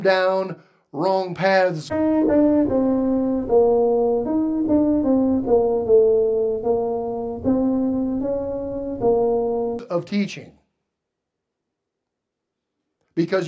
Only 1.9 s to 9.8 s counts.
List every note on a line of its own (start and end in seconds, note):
1.90 2.26 D#4
2.28 2.68 D4
2.68 3.47 C4
3.49 4.25 A#3
4.25 4.65 D#4
4.68 5.03 D4
5.03 5.43 C4
5.47 5.85 A#3
5.85 6.63 A3
6.63 7.42 A#3
7.44 8.21 C4
8.21 8.99 C#4
9.01 9.79 A#3